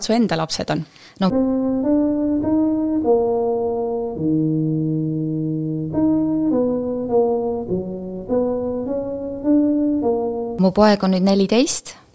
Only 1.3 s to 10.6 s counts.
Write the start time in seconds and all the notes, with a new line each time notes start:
1.30 C4
1.83 D4
2.43 D#4
3.03 A#3
4.16 D#3
5.93 D#4
6.51 B3
7.08 A#3
7.68 F#3
8.29 B3
8.86 C#4
9.43 D4
10.02 A#3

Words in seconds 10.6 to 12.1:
mu poeg on nüüd neliteist,